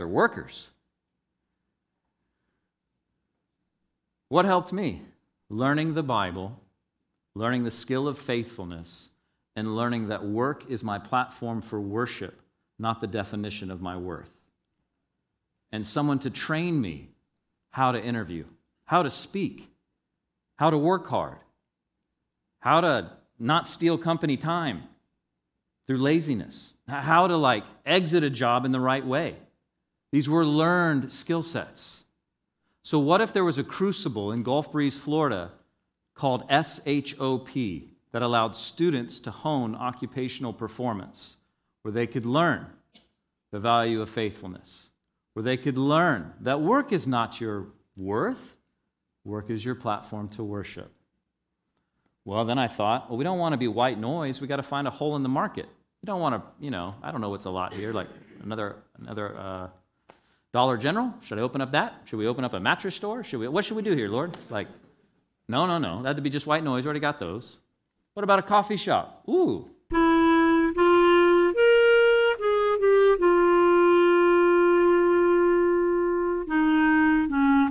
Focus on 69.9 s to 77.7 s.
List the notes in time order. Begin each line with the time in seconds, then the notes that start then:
69.91 E4
70.74 F4
71.54 A#4
72.38 G#4
72.78 G4
73.18 F4
76.47 D#4
77.28 C#4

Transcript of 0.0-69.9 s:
are workers. What helped me? Learning the Bible, learning the skill of faithfulness, and learning that work is my platform for worship, not the definition of my worth. And someone to train me how to interview, how to speak, how to work hard, how to not steal company time through laziness, how to like exit a job in the right way. These were learned skill sets. So, what if there was a crucible in Gulf Breeze, Florida called SHOP that allowed students to hone occupational performance, where they could learn the value of faithfulness, where they could learn that work is not your worth, work is your platform to worship. Well, then I thought, well, we don't want to be white noise. We got to find a hole in the market. We don't want to, you know, I don't know what's a lot here, like another another uh, Dollar General. Should I open up that? Should we open up a mattress store? Should we? What should we do here, Lord? Like, no, no, no. That'd be just white noise. We already got those. What about a coffee shop? Ooh,